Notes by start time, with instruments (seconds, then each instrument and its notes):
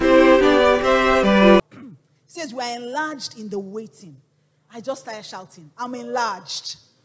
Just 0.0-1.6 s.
0.00 cello C4, viola E4, violin G4 C5
0.39 cello B3, viola D4, violin D5
0.62 viola G4
0.82 cello C4, violin C5 E5
1.22 cello G3, violin B4 D5
1.42 viola F4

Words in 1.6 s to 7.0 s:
he says, We are enlarged in the waiting. I just started shouting, I'm enlarged.